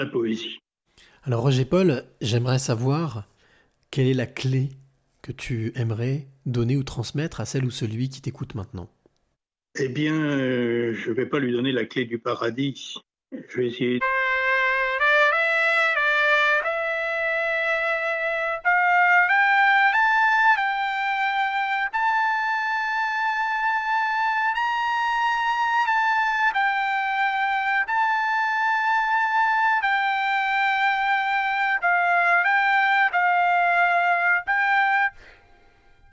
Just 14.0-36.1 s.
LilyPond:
\new Staff \with { instrumentName = "trumpet" } { \time 4/4 \tempo 4 = 91 c''4. d''8 e''4 d''4 | e''2. f''4 | g''4 a''4 g''2 | a''1 |
ais''2 a''4 g''4~ | g''4 a''2. | g''2. f''4 | g''4 f''2 g''4 | }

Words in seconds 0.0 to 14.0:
la poésie? Alors Roger Paul, j'aimerais savoir quelle est la clé que tu aimerais donner ou transmettre à celle ou celui qui t'écoute maintenant? Eh bien, euh, je ne vais pas lui donner la clé du paradis. Je vais essayer